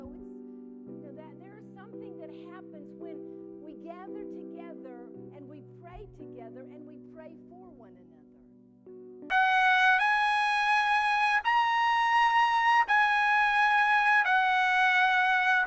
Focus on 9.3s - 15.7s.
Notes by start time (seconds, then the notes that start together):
9.30 F#5
9.99 G#5
11.44 A#5
12.87 G#5
14.24 F#5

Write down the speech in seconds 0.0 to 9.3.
So it's you know that there is something that happens when we gather together and we pray together and we pray for one another.